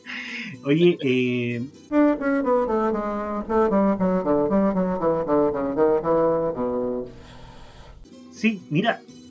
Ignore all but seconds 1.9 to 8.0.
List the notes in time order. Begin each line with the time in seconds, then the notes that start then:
1.90 D4
2.19 C#4
2.43 B3
2.66 A3
2.91 G#3
3.48 A3
3.69 G3
3.99 F#3
4.23 D3
4.49 G3
4.74 F#3
4.98 E3
5.26 D3
5.52 C#3
5.75 D#3
6.02 E3
6.53 B2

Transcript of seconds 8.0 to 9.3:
sí, mira,